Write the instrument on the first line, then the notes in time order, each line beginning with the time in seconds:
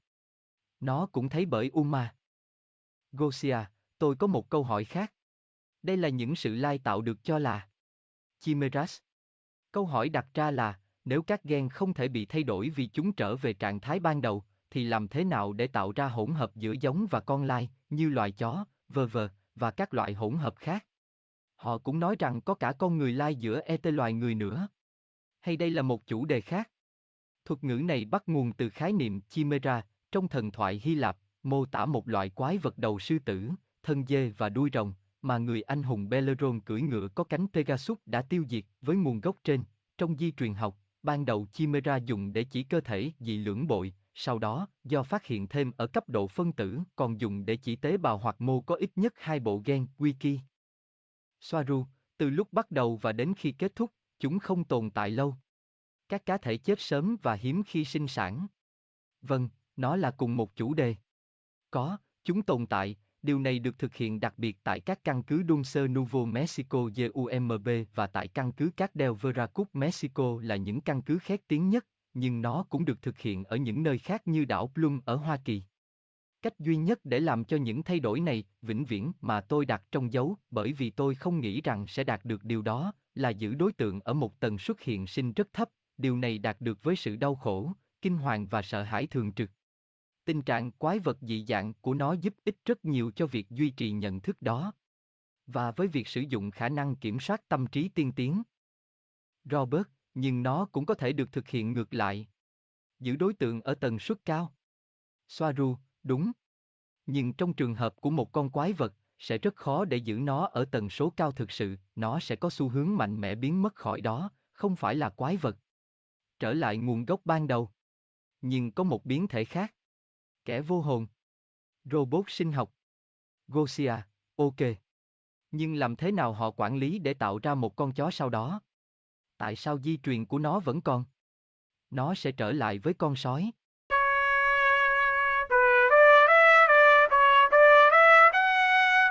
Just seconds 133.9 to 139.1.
trumpet
133.90 C#5
135.49 B4
135.89 D5
136.27 E5
136.67 D5
137.10 C#5
137.51 D5
137.90 E5
138.33 F#5